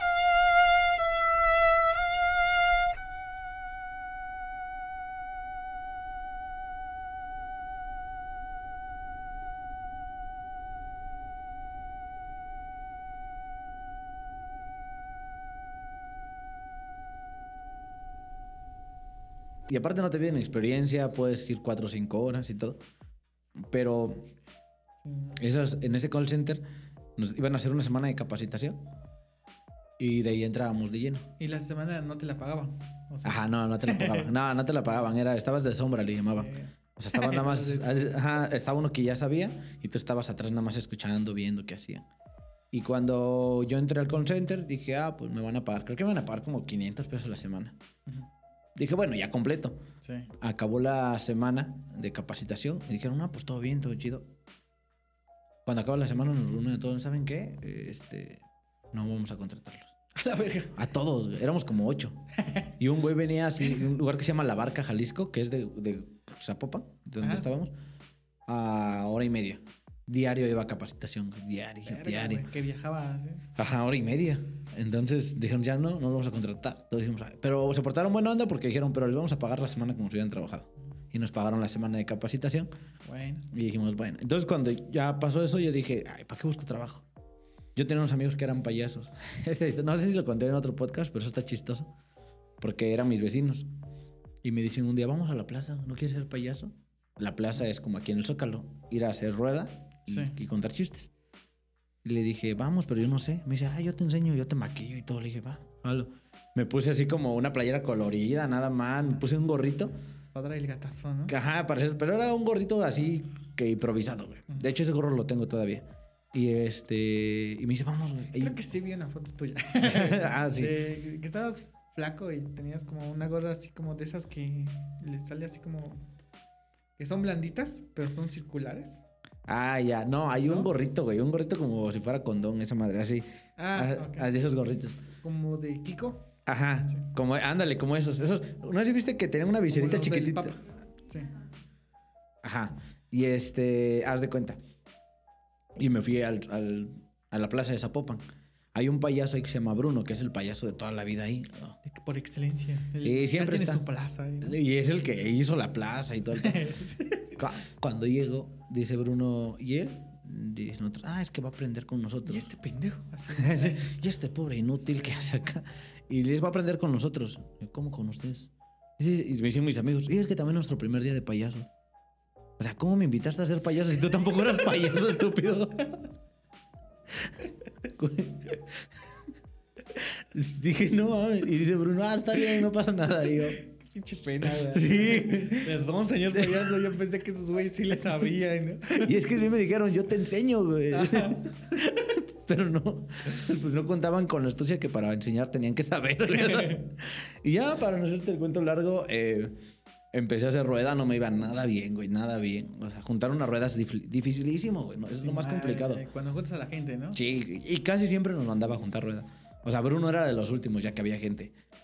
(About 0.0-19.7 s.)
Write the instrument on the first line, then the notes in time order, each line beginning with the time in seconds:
violin
0.00 F5
0.98 E5
1.94 F5
2.96 F#5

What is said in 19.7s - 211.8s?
y aparte no te piden experiencia, puedes ir cuatro o cinco horas y todo. Pero esas, en ese call center nos iban a hacer una semana de capacitación y de ahí entrábamos de lleno. Y la semana no te la pagaban. O sea, Ajá, no, no te la pagaban. no, no te la pagaban. Era, estabas de sombra, le llamaban. O sea, estaba nada más. Ajá, estaba uno que ya sabía y tú estabas atrás nada más escuchando, viendo qué hacían. Y cuando yo entré al call center, dije, ah, pues me van a pagar. Creo que me van a pagar como 500 pesos a la semana. Dije, bueno, ya completo. Sí. acabó la semana de capacitación y dijeron, no, pues todo bien, todo chido. Cuando acaba la semana nos reúnen a todos, ¿saben qué? Este, no vamos a contratarlos. A la verga. A todos, güey, éramos como ocho. Y un güey venía así, de un lugar que se llama La Barca, Jalisco, que es de, de Zapopan, de donde Ajá. estábamos, a hora y media. Diario iba a capacitación, diario, Verga, diario. güey, que viajaba. Ajá, hora y media. Entonces dijeron, ya no, no lo vamos a contratar. Todos dijimos, "Ah". pero se portaron buena onda porque dijeron, pero les vamos a pagar la semana como si hubieran trabajado. Y nos pagaron la semana de capacitación. Bueno. Y dijimos, bueno. Entonces cuando ya pasó eso, yo dije, ay, ¿para qué busco trabajo? Yo tenía unos amigos que eran payasos. Este, no sé si lo conté en otro podcast, pero eso está chistoso. Porque eran mis vecinos. Y me dicen un día, vamos a la plaza, ¿no quieres ser payaso? La plaza es como aquí en el Zócalo, ir a hacer rueda y, Sí. y contar chistes. Y le dije, vamos, pero yo no sé. Me dice, ah, yo te enseño, yo te maquillo y todo. Le dije, va, hazlo. Me puse así como una playera colorida, nada más. Me puse un gorrito. Padre el gatazo, ¿no? Ajá, parecer, pero era un gorrito así que improvisado, güey. De hecho, ese gorro lo tengo todavía. Y este. Y me dice, vamos, güey. Creo que sí vi una foto tuya. ah, sí. De que estabas flaco y tenías como una gorra así como de esas que le sale así como. que son blanditas, pero son circulares. Ah, ya. No, hay un gorrito, güey. Un gorrito como si fuera condón, esa madre, así. Ah, ok. ah, de esos gorritos. Como de Kiko. Ajá. Sí. Como, ándale, como esos. Esos. No si viste que tenían una viserita chiquitita. Papa. Sí. Ajá. Y este, haz de cuenta. Y me fui al, al- a la plaza de Zapopan. Hay un payaso ahí que se llama Bruno, que es el payaso de toda la vida ahí. Por excelencia. El- Sí, ya siempre tiene está. su plaza. ahí, ¿no? Y es el que hizo la plaza y todo. Cuando llego, dice Bruno, ¿y él? Dice nosotros, ah, es que va a aprender con nosotros. Y este pendejo. Sí, y este pobre inútil que hace acá. Y les va a aprender con nosotros. Y, ¿Cómo con ustedes? Sí, Y me dicen mis amigos, y es que también nuestro primer día de payaso. O sea, ¿cómo me invitaste a ser payaso si tú tampoco eras payaso, estúpido? Dije, no, mames. y dice Bruno, ah, está bien, no pasa nada. Y yo, Pinche pena, güey. sí. Perdón, señor payaso. Yo pensé que esos güeyes sí le sabían, ¿no? Y es que sí me dijeron, yo te enseño, güey. Pero no, pues no contaban con la astucia que para enseñar tenían que saber. y ya, para no hacerte el cuento largo, eh, empecé a hacer rueda, no me iba nada bien, güey, nada bien. O sea, juntar unas ruedas es dif- dificilísimo, güey, ¿no? es lo más Ah, complicado. Cuando juntas a la gente, ¿no? Sí, y casi siempre nos mandaba a juntar rueda. O sea, Bruno era de los últimos, ya que había gente.